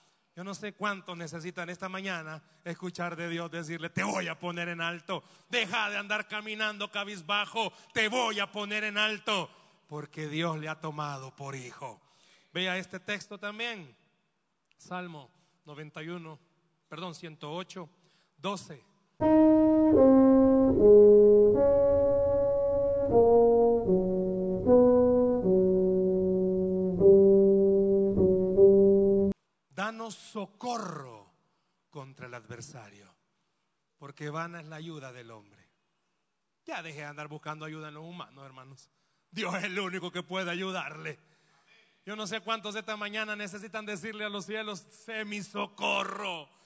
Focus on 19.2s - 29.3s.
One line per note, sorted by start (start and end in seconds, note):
19.20 19.95 D#4
19.95 20.73 C4
20.78 21.54 G#3
21.54 23.10 C#4
23.11 23.85 A#3
23.85 24.64 F#3
24.65 25.42 B3
25.42 26.98 F#3
26.99 28.16 G3
28.16 28.55 F#3
28.55 29.32 G3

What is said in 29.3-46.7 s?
Danos socorro contra el adversario, porque vana es la ayuda del hombre. Ya deje de andar buscando ayuda en los humanos, hermanos. Dios es el único que puede ayudarle. Yo no sé cuántos esta mañana necesitan decirle a los cielos, sé mi socorro,